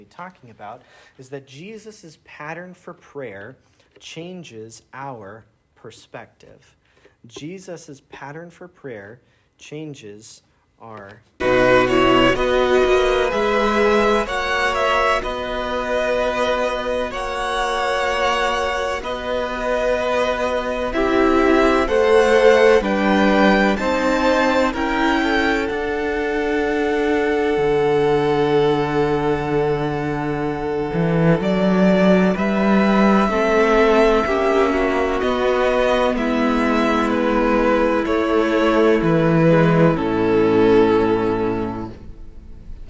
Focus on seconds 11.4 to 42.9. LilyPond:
<<
  \new Staff \with { instrumentName = "violin" } { \time 4/4 \tempo 4 = 63 b'8 cis''8 dis''4 e''4 fis''8 e''8 | dis''2 fis''2 | dis''2 e''4 fis''4 | g''4 a''4 g''4 fis''4~ |
fis''1~ | fis''4 d''4 e''2~ | e''4 dis''4 e''4 b'4 | cis''4 b'4 a'2 | }
  \new Staff \with { instrumentName = "violin" } { \time 4/4 fis'4 b'2 cis''4 | b'2 cis''2 | b'2 g'4 c''4 | b'4 c''4 ais'8 a'4.~ |
a'1~ | a'2 b'4 a'4 | g'8 fis'4. e'2~ | e'1 | }
  \new Staff \with { instrumentName = "viola" } { \time 4/4 dis'8 e'8 fis'4 gis'4 fis'4~ | fis'1~ | fis'2 e'4 a'4 | d'4 dis'4 e'4 d'4~ |
d'1~ | d'2. c'4 | cis'4 b2. | a4. gis8 cis'2 | }
  \new Staff \with { instrumentName = "cello" } { \time 4/4 b,4 b8 ais8 gis4 ais4 | b2 ais2 | b2 c'4 a4 | g4 c'4 cis'4 d'4~ |
d'4 d2.~ | d8 e8 fis4 g4 a4 | ais4 b4 gis2 | a4 e4 a,2 | }
>>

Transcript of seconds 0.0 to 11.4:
to be talking about, is that Jesus' pattern for prayer changes our perspective. Jesus' pattern for prayer changes our